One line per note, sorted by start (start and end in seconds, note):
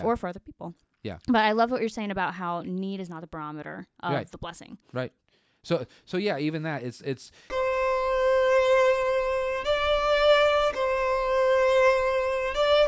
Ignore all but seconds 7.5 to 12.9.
7.50 9.64 C5
9.64 10.73 D5
10.74 12.54 C5
12.54 12.88 D5